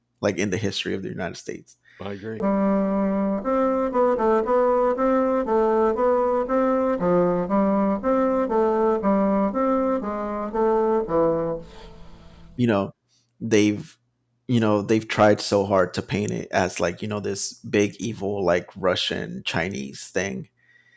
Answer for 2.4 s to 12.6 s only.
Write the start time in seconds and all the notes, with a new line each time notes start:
2.40 G3
3.43 C4
3.91 B3
4.17 A3
4.45 B3
4.96 C4
5.45 A3
5.95 B3
6.47 C4
6.99 F3
7.48 G3
8.02 C4
8.48 A3
9.02 G3
9.52 C4
10.01 G#3
10.51 A3
11.07 E3